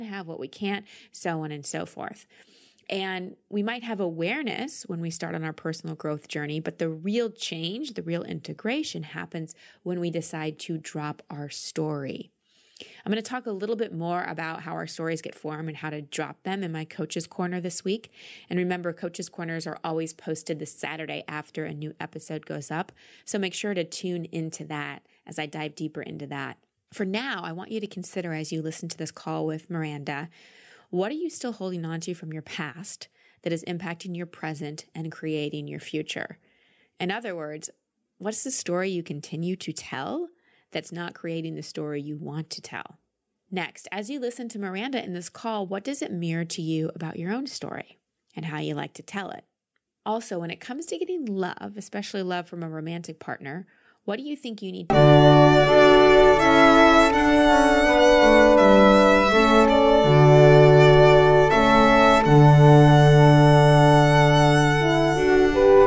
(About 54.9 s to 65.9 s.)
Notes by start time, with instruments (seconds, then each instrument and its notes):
54.90 double bass D3, horn D4, flute F#4, violin D5
55.66 double bass D4, horn F#4, flute A4
56.37 double bass C#4, horn E4, violin E5
57.11 horn D4, double bass D4, violin F#5
57.49 double bass C#4
57.84 double bass B3, flute B4
58.21 double bass A3
58.57 double bass G3, violin E5
59.30 double bass A3, horn C#4, flute A4
59.69 violin D5
60.04 double bass D3, horn F#4
61.49 double bass A3, horn C#4, violin E5
62.24 double bass D3, horn D4, violin F#5
64.80 horn E4
65.15 double bass D4, horn F#4
65.52 horn G4, flute B4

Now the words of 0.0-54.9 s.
have, what we can't, so on and so forth. And we might have awareness when we start on our personal growth journey, but the real change, the real integration happens when we decide to drop our story. I'm going to talk a little bit more about how our stories get formed and how to drop them in my Coach's Corner this week. And remember, Coach's Corners are always posted the Saturday after a new episode goes up. So make sure to tune into that as I dive deeper into that. For now, I want you to consider as you listen to this call with Miranda what are you still holding on to from your past that is impacting your present and creating your future? In other words, what's the story you continue to tell that's not creating the story you want to tell? Next, as you listen to Miranda in this call, what does it mirror to you about your own story and how you like to tell it? Also, when it comes to getting love, especially love from a romantic partner, what do you think you need